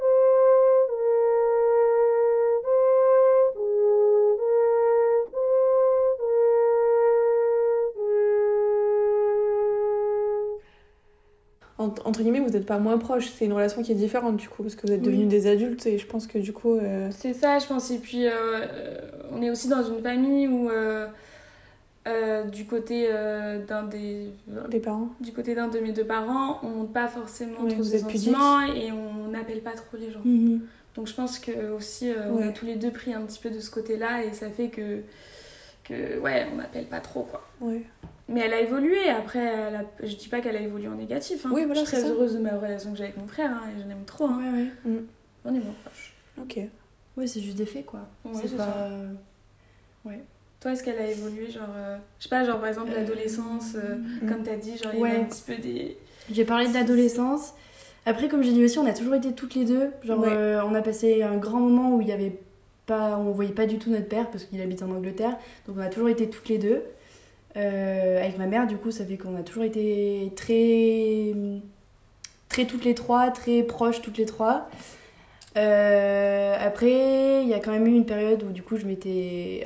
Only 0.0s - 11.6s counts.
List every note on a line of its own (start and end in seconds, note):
0.00 0.88 C5
0.88 2.63 A#4
2.63 3.51 C5
3.55 4.38 G#4
4.38 5.26 A#4
5.33 6.18 C5
6.18 7.95 A#4
7.95 10.60 G#4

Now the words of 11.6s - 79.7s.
en- entre guillemets, vous n'êtes pas moins proches. C'est une relation qui est différente du coup parce que vous êtes Oui. devenus des adultes et je pense que du coup, euh, C'est ça, je pense. Et puis, euh, euh, on est aussi dans une famille où, euh, euh, du côté euh, d'un des les parents. du côté d'un de mes deux parents, on montre pas forcément Oui, ses pudiques. sentiments et on n'appelle pas trop les gens. Mhm. Donc je pense que aussi euh, on a Ouais. tous les deux pris un petit peu de ce côté-là et ça fait que que ouais on n'appelle pas trop quoi. Ouais. Mais elle a évolué. Après, elle a- je dis pas qu'elle a évolué en négatif. hein. Oui, voilà, je suis très heureuse de ma relation que j'ai avec mon frère hein, et je l'aime trop. hein. Ouais, ouais. On est moins proches. Ok. Ouais, c'est juste des faits, quoi. Ouais, c'est pas... ça. Toi, est-ce qu'elle a évolué genre euh, je sais pas genre par exemple Euh, l'adolescence euh, Mm. comme t'as dit genre il y Ouais. avait un petit peu des J'ai parlé de l'adolescence. Après, comme j'ai dit aussi, on a toujours été toutes les deux. Genre, Ouais. euh, on a passé un grand moment où il y avait pas, on voyait pas du tout notre père parce qu'il habite en Angleterre. Donc, on a toujours été toutes les deux. Euh, avec ma mère, du coup, ça fait qu'on a toujours été très, très toutes les trois, très proches toutes les trois. Euh, après, il y a quand même eu une période où du coup je m'étais